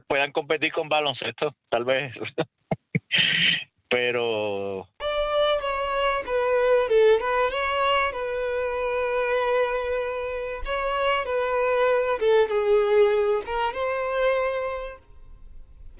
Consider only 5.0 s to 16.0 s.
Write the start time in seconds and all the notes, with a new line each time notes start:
5.00 D5
5.61 C#5
6.26 B4
6.88 A4
7.20 B4
7.50 C#5
8.12 B4
10.65 C#5
11.25 B4
12.19 A4
12.48 G#4
13.45 A#4
13.73 C5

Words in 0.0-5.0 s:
puedan competir con baloncesto, tal vez. pero